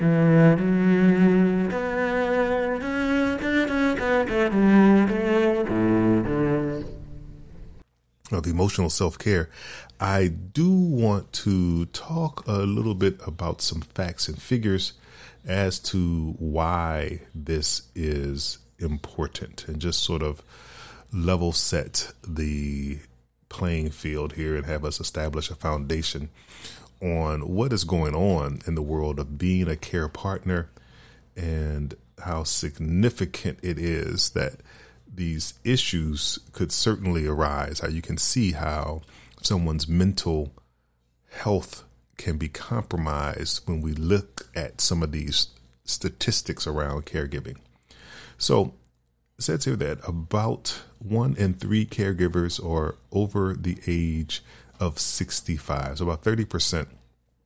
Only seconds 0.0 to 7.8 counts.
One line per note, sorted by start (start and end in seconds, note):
0.00 0.56 E3
0.56 1.70 F#3
1.70 2.81 B3
2.81 3.38 C#4
3.41 3.68 D4
3.68 3.96 C#4
3.99 4.27 B3
4.28 4.51 A3
4.51 5.07 G3
5.08 5.64 A3
5.69 6.24 A2
6.24 6.80 D3